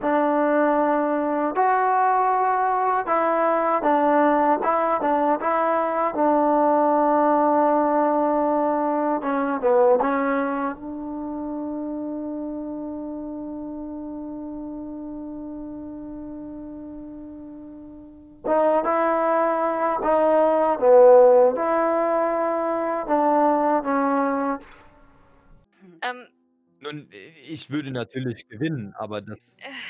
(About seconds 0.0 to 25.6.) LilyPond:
\new Staff \with { instrumentName = "trombone" } { \time 4/4 \tempo 4 = 78 d'2 fis'2 | e'4 d'4 e'8 d'8 e'4 | d'1 | cis'8 b8 cis'4 d'2~ |
d'1~ | d'1 | dis'8 e'4. dis'4 b4 | e'2 d'4 cis'4 | }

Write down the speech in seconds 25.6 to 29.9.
Ähm, Nun, ich würde natürlich gewinnen, aber das.